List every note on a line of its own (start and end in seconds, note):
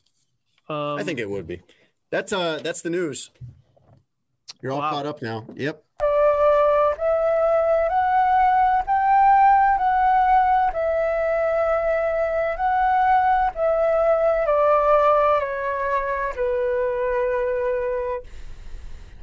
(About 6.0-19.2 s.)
6.00 6.94 D5
6.97 7.88 E5
7.88 8.82 F#5
8.86 9.77 G5
9.77 10.71 F#5
10.73 12.56 E5
12.56 13.50 F#5
13.55 14.46 E5
14.46 15.39 D5
15.39 16.33 C#5
16.36 18.23 B4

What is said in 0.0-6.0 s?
Um, I think it would be. That's uh that's the news. You're all Wow. caught up now. Yep.